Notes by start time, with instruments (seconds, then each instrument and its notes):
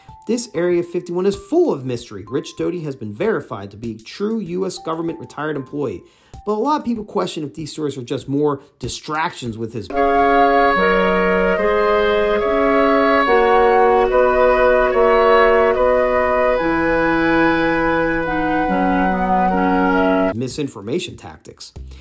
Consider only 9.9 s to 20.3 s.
9.90 bassoon C#4, clarinet G#4, oboe C#5, flute F5
10.75 bassoon F#3, clarinet A#4, flute D#5
11.57 bassoon G#3, clarinet G#4, oboe C5
12.39 bassoon C#4, oboe C#5, flute E5
13.24 bassoon A#3, clarinet F#4, flute F#5
14.09 bassoon B3, oboe B4, flute D#5
14.90 bassoon A#3, oboe C#5, flute E5
15.73 bassoon B3, oboe B4, flute D#5
16.56 bassoon E3, clarinet E4, flute G#5
18.25 clarinet D#4, flute F#5
18.67 bassoon F#3, clarinet C#4
19.09 clarinet B3
19.50 clarinet C#4, oboe A#4
19.92 flute E5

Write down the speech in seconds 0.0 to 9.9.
This Area 51 is full of mystery. Rich Doty has been verified to be a true U.S. government retired employee. But a lot of people question if these stories are just more distractions with his